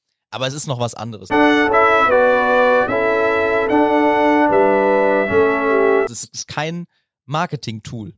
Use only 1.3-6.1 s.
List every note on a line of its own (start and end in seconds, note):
1.30 1.67 D4
1.30 1.68 D4
1.30 2.08 A4
1.30 1.71 F#5
1.67 2.06 C#4
1.67 2.10 E4
1.67 2.10 E5
2.06 2.86 B3
2.06 2.90 F#4
2.06 2.89 B4
2.06 2.88 D5
2.88 3.68 C#4
2.88 3.70 E4
2.88 4.48 A4
2.88 3.68 E5
3.68 4.49 D4
3.68 5.27 D4
3.68 4.48 F#5
4.48 5.30 G3
4.48 5.28 B4
4.48 6.07 E5
5.27 6.07 A3
5.27 6.07 C#4
5.27 5.69 A4
5.69 6.07 G4